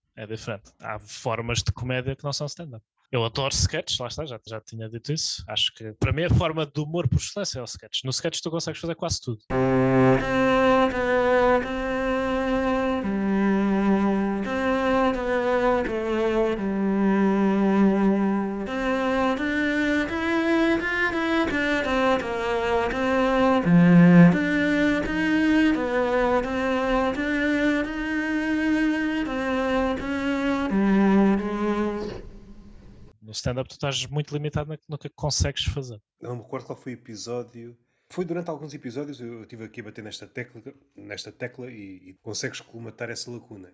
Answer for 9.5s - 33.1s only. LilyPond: \new Staff \with { instrumentName = "cello" } { \time 4/4 \tempo 4 = 85 c4 c'4 b4 c'4~ | c'4 g2 c'4 | b4 a4 g2~ | g4 c'4 d'4 e'4 |
f'8 e'8 d'8 c'8 ais4 c'4 | f4 d'4 dis'4 b4 | c'4 d'4 dis'2 | c'4 cis'4 g4 gis4 | }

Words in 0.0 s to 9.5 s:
É diferente. Há formas de comédia que não são stand-up. Eu adoro sketches, lá está, já, já tinha dito isso. Acho que para mim a forma de humor por excelência é o sketch. No sketch tu consegues fazer quase tudo.